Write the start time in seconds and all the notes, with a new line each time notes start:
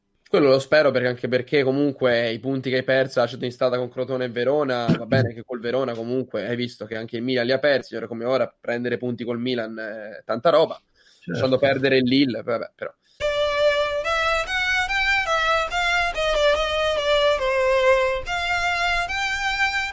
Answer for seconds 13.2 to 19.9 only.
13.20 D5
14.04 E5
14.46 F#5
14.88 G5
15.26 E5
15.71 F5
16.14 D#5
16.35 D5
16.55 D#5
16.97 D5
17.38 C5
18.26 F5
19.08 G5